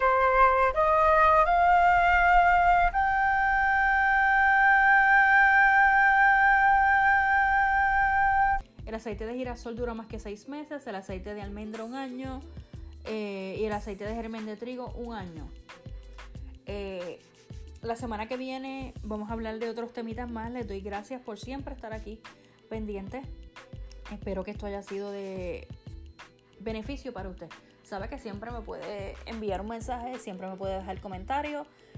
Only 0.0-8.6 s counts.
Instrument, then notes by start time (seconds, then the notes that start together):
flute
0.00 C5
0.74 D#5
1.45 F5
2.92 G5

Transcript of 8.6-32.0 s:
el aceite de girasol dura más que seis meses, el aceite de almendra un año eh, y el aceite de germen de trigo un año. Eh, la semana que viene vamos a hablar de otros temitas más. Les doy gracias por siempre estar aquí pendientes. Espero que esto haya sido de beneficio para usted. Sabe que siempre me puede enviar un mensaje, siempre me puede dejar comentarios.